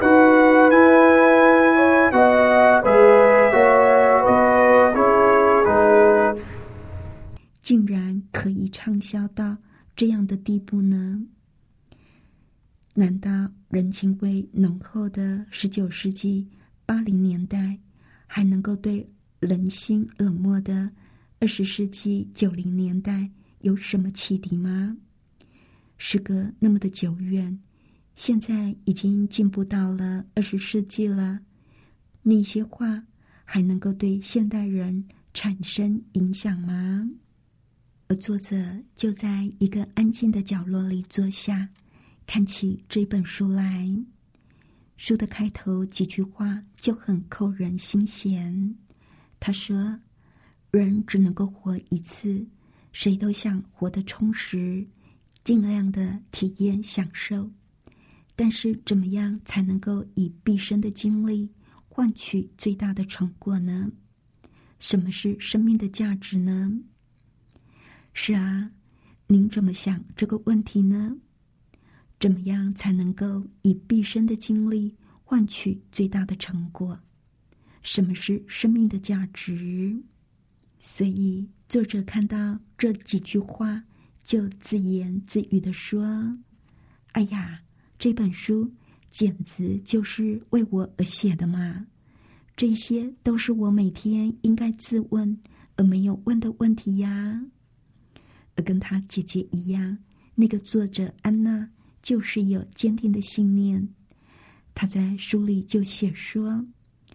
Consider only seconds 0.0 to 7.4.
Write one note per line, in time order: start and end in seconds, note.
0.00 0.70 D#4
0.00 0.71 F#4
0.00 1.76 B4
0.00 0.70 F#5
0.70 2.11 E4
0.70 2.12 E4
0.70 2.11 G#5
1.76 2.11 C#5
2.11 2.83 B3
2.11 2.83 F#4
2.11 2.82 D#5
2.11 2.82 F#5
2.82 3.52 G#3
2.82 3.52 G#4
2.82 3.52 B4
2.82 4.25 E5
3.52 4.23 A#3
3.52 4.93 F#4
3.52 4.20 C#5
4.20 4.90 B4
4.20 4.94 D#5
4.27 4.95 B3
4.93 5.65 C#4
4.93 5.65 E4
4.93 6.35 G#4
4.93 5.65 C#5
5.65 6.37 G#3
5.65 6.36 D#4
5.65 6.35 B4